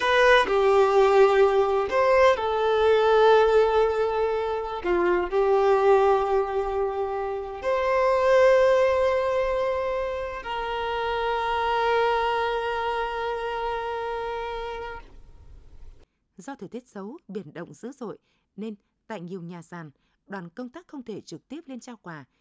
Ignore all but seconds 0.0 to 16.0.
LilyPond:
\new Staff \with { instrumentName = "violin" } { \time 4/4 \tempo 4 = 128 b'4 g'2. | c''4 a'2.~ | a'2~ a'16 f'4 g'8.~ | g'1~ |
g'16 c''2.~ c''8.~ | c''2~ c''16 ais'4.~ ais'16~ | ais'1~ | ais'1 | }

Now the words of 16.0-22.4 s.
Do thời tiết xấu, biển động dữ dội, nên tại nhiều nhà giàn, đoàn công tác không thể trực tiếp lên trao quà,